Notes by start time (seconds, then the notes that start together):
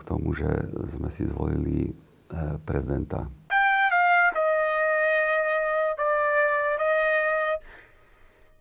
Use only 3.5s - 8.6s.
3.50 G5
3.90 F5
4.34 D#5
5.97 D5
6.78 D#5